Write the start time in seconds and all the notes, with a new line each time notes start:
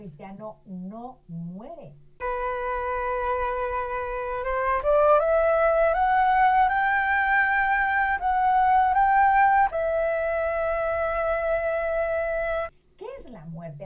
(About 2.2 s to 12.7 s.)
2.20 B4
4.44 C5
4.82 D5
5.19 E5
5.94 F#5
6.69 G5
8.19 F#5
8.94 G5
9.71 E5